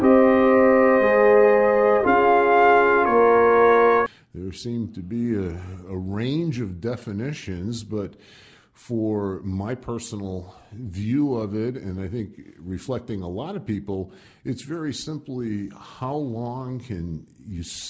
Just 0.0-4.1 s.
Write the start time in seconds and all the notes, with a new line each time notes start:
0.00 C4 G4 C5 D#5
0.99 G#3 G#4
2.03 C#4 F4 G#4 F5
3.04 A#3 A#4 C#5